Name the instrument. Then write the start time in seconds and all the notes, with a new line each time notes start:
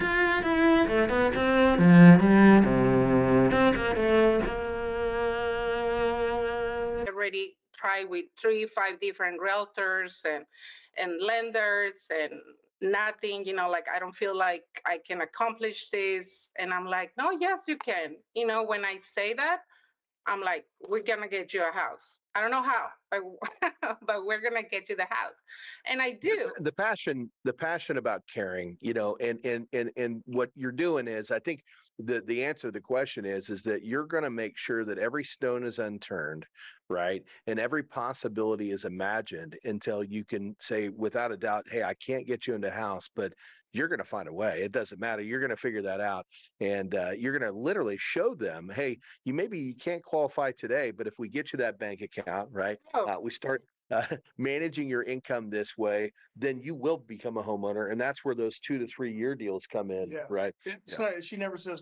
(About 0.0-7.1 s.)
cello
0.00 F4
0.43 E4
0.87 A3
1.09 B3
1.35 C4
1.78 F3
2.19 G3
2.64 C3
3.51 C4
3.75 A#3
3.95 A3
4.45 A#3